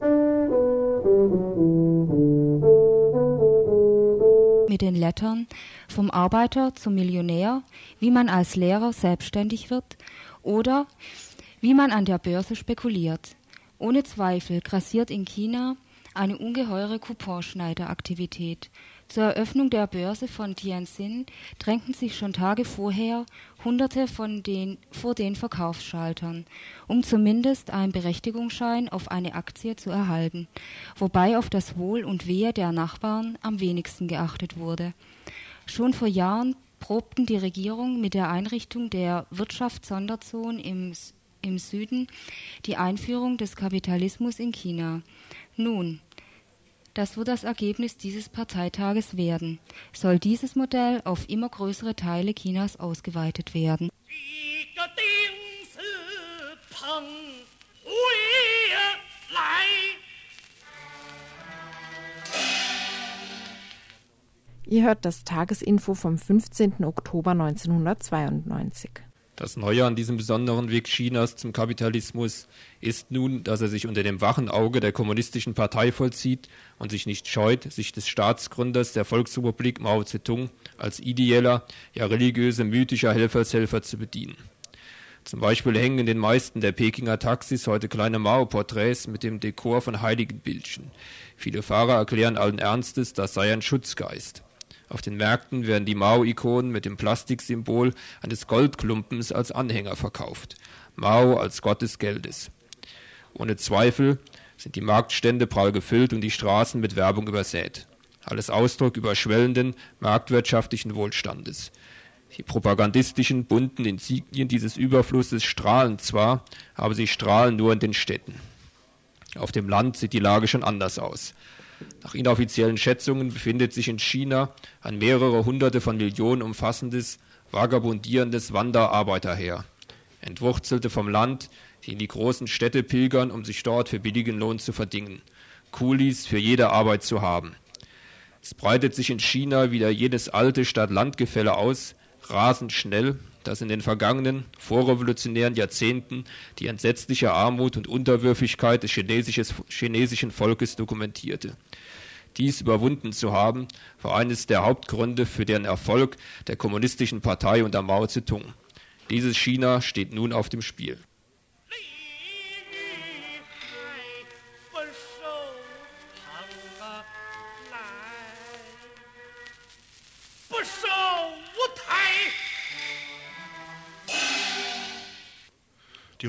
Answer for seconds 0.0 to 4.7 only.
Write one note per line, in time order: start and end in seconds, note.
0.01 0.50 D4
0.50 1.02 B3
1.03 1.29 G3
1.30 1.56 F#3
1.56 2.08 E3
2.09 2.61 D3
2.62 3.12 A3
3.12 3.38 B3
3.38 3.64 A3
3.65 4.18 G#3
4.19 4.68 A3